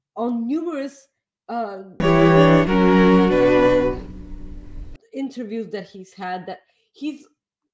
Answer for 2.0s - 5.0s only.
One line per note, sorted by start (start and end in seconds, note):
2.00 2.65 E3
2.00 2.35 E4
2.00 2.65 G4
2.00 2.66 C#5
2.35 2.67 D4
2.65 3.29 F#3
2.65 3.28 C#4
2.65 3.96 F#4
2.65 3.30 A#4
3.28 3.95 B2
3.28 3.94 D4
3.28 3.95 B4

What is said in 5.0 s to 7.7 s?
interviews that he's had that he's